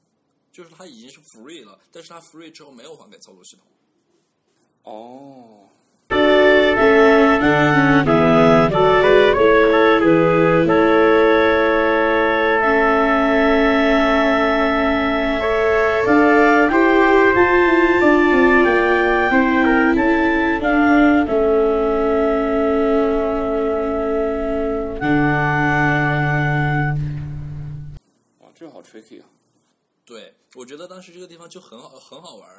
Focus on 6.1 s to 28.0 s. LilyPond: <<
  \new Staff \with { instrumentName = "clarinet" } { \time 4/4 \tempo 4 = 92 d''4 e''4 fis''4 e''4 | d''4 cis''4 b'4 cis''4~ | cis''2 e''2~ | e''2.~ e''16 f''8.~ |
f''16 g''4 a''2 g''8.~ | g''4~ g''16 a''4 f''4 e''8.~ | e''1~ | e''4 fis''2. | }
  \new Staff \with { instrumentName = "trumpet" } { \time 4/4 a'2. gis'4 | a'8 b'8 cis''8 a'8 gis'4 a'4~ | a'1~ | a'2~ a'16 cis''4 d''8.~ |
d''16 c''2 d''4.~ d''16~ | d''16 c''8 ais'8 a'2~ a'8.~ | a'1~ | a'1 | }
  \new Staff \with { instrumentName = "viola" } { \time 4/4 fis'4 cis'4 d'8 cis'8 b4 | fis'4 e'2.~ | e'2 cis'2~ | cis'2~ cis'16 a'4.~ a'16~ |
a'16 g'4 f'2~ f'8.~ | f'16 e'2 d'4 cis'8.~ | cis'1~ | cis'4 d'2. | }
  \new Staff \with { instrumentName = "tuba" } { \time 4/4 d'4 a4 d4 e4 | fis8 gis8 a4 e4 a4~ | a1~ | a2.~ a16 d'8.~ |
d'16 e'4 f'8 e'8 d'8 c'8 ais8.~ | ais16 c'4 cis'4 d'4 a8.~ | a1~ | a4 d2. | }
>>